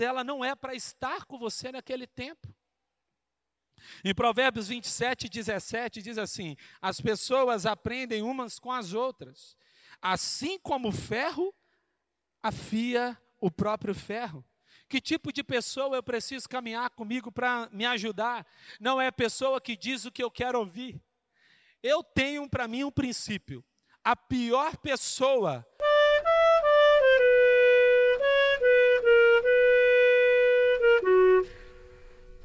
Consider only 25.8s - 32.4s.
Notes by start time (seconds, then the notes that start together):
25.80 D5
26.23 E5
26.62 D5
27.01 C5
27.18 B4
28.19 C#5
28.60 B4
29.02 A#4
29.42 B4
30.80 A#4
31.02 F#4